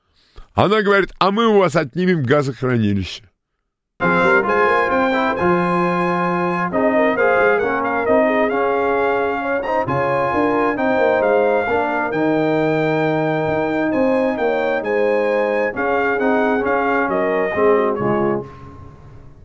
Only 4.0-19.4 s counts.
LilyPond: <<
  \new Staff \with { instrumentName = "trumpet" } { \time 4/4 \tempo 4 = 133 f''4 gis''4 g''4 gis''4~ | gis''2 dis''4 f''4 | fis''8 f''8 dis''4 f''2~ | f''8 ais''8 gis''2 g''4 |
f''2 g''2~ | g''2 gis''4 g''4 | gis''2 f''4 fis''4 | f''4 dis''2 cis''4 | }
  \new Staff \with { instrumentName = "horn" } { \time 4/4 gis'8 ais'8 c''2.~ | c''2 gis'8 ais'8 c''4 | ais'4. gis'2~ gis'8 | cis''8 c''8 cis''4 ais'4 c''4~ |
c''4 ais'2.~ | ais'2 c''4 cis''4 | c''2 gis'2~ | gis'4 ais'4 gis'8 fis'8 f'4 | }
  \new Staff \with { instrumentName = "trombone" } { \time 4/4 c'4 f'4. e'8 f'4~ | f'2 dis'4 gis'4 | cis'4 dis'4 cis'2~ | cis'8 dis'8 f'2 dis'4~ |
dis'4 d'4 dis'2~ | dis'1~ | dis'2 cis'4 dis'4 | cis'2 c'4 gis4 | }
  \new Staff \with { instrumentName = "tuba" } { \time 4/4 f8 g8 gis8 ais8 c'4 f4~ | f2 c'4 ais8 gis8 | ais4 c'4 cis'2~ | cis'4 cis4 d'4 c'8 ais8 |
gis4 ais4 dis2~ | dis4 dis'4 c'4 ais4 | gis2 cis'4 c'4 | cis'4 fis4 gis4 cis4 | }
>>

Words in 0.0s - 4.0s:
Она говорит, а мы у вас отнимем газохранилище.